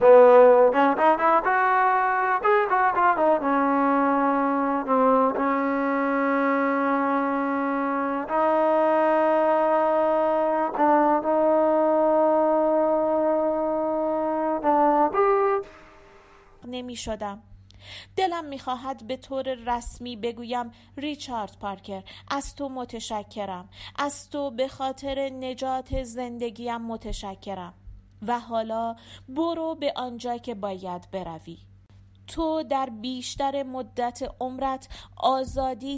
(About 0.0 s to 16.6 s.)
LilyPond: \new Staff \with { instrumentName = "trombone" } { \time 4/4 \tempo 4 = 123 b4. cis'8 dis'8 e'8 fis'4~ | fis'4 gis'8 fis'8 f'8 dis'8 cis'4~ | cis'2 c'4 cis'4~ | cis'1~ |
cis'4 dis'2.~ | dis'2 d'4 dis'4~ | dis'1~ | dis'2 d'4 g'4 | }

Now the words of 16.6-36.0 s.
نمی شدم دلم می‌خواهد به طور رسمی بگویم ریچارد پارکر از تو متشکرم از تو به خاطر نجات زندگیم متشکرم. و حالا برو به آنجا که باید بروی. تو در بیشتر مدت عمرت آزادی